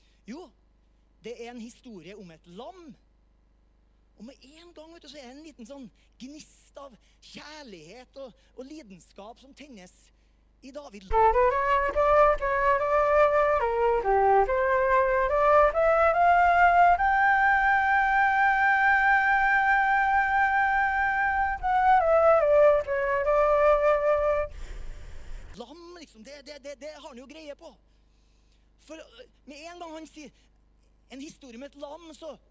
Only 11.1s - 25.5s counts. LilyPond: \new Staff \with { instrumentName = "flute" } { \time 4/4 \tempo 4 = 143 a'8 b'8 cis''4 d''4 cis''4 | d''2 ais'4 g'4 | c''2 d''4 e''4 | f''2 g''2~ |
g''1~ | g''1~ | g''4 fis''4 e''4 d''4 | cis''4 d''2. | }